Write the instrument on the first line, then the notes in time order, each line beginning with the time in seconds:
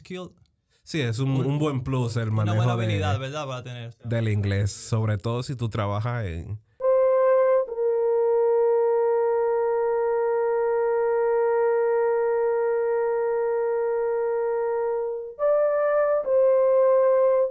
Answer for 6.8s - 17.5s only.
horn
6.80 C5
7.68 A#4
15.38 D5
16.24 C5